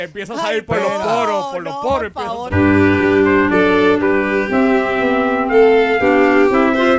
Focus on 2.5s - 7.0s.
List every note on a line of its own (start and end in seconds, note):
2.50 2.99 G2
2.50 4.47 D4
2.50 3.51 G4
2.50 3.24 B4
2.99 3.49 G3
3.24 3.49 C5
3.49 3.99 F#3
3.49 3.99 A4
3.49 3.99 D5
3.99 4.49 G3
3.99 5.49 G4
3.99 4.51 B4
4.47 5.98 C4
4.47 4.99 C4
4.47 5.48 E5
4.99 5.49 B3
5.48 5.99 A3
5.48 6.00 A4
5.48 6.48 F5
6.00 6.50 B3
6.00 6.50 D4
6.00 6.74 G4
6.50 6.98 C4
6.50 6.75 E4
6.50 6.98 E5
6.74 6.98 F4
6.74 6.98 C5